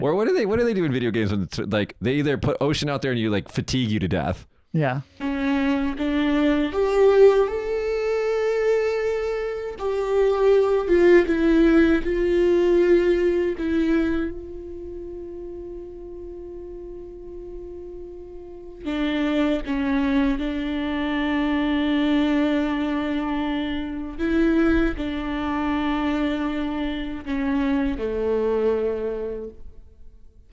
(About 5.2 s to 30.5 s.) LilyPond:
\new Staff \with { instrumentName = "viola" } { \time 4/4 \tempo 4 = 79 cis'4 d'4 g'4 a'4~ | a'2 g'4. f'8 | e'4 f'2 e'4 | f'1~ |
f'2 d'4 cis'4 | d'1~ | d'4 e'4 d'2~ | d'4 cis'4 a2 | }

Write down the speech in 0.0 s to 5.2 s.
Or what do they what do they do in video games when it's, like they either put ocean out there and you like fatigue you to death, yeah.